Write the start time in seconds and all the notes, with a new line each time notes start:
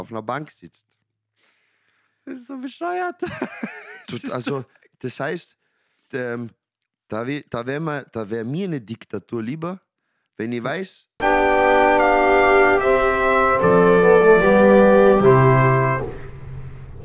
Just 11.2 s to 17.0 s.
11.20 B3 D4 G4 G5
11.99 F5
12.80 C4 E5
13.60 F3 A4 D5
14.00 B3
14.22 A3
14.40 G3 B3 G4
15.20 C3 E4 C5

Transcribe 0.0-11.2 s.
auf einer Bank sitzt. Das ist so bescheuert. Tut- Also, das heißt, ähm, da wäre da wär mir eine Diktatur lieber, wenn ich weiß,